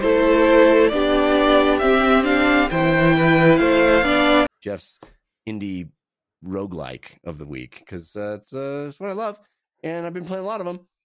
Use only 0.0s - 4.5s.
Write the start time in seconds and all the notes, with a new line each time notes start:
0.00 A3 E4 A4 C5
0.87 B3 D4 G4 D5
1.78 C4 E5
2.23 D4 F5
2.70 E3 E4 C5 G5
3.16 B4
3.56 A3 C5 F5
4.02 B3 D4 D5